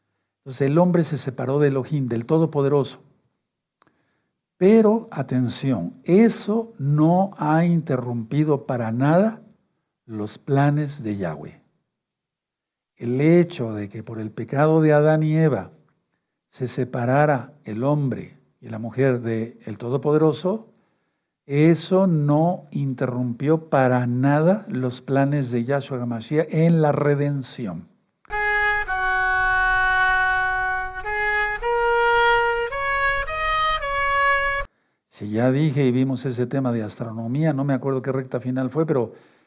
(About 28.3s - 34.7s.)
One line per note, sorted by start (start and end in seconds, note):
28.30 28.85 G#4
28.87 31.03 F#4
31.03 31.58 G#4
31.62 32.70 A#4
32.70 33.25 C#5
33.26 33.80 D#5
33.80 34.63 C#5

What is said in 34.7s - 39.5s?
Si ya dije y vimos ese tema de astronomía, no me acuerdo qué recta final fue, pero